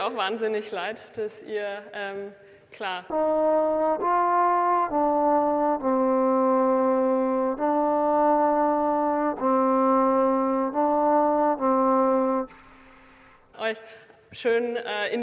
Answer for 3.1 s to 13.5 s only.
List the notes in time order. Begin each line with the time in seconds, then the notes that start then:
3.10 D#4
4.00 F4
4.90 D4
5.79 C4
7.57 D4
9.39 C4
10.72 D4
11.57 C4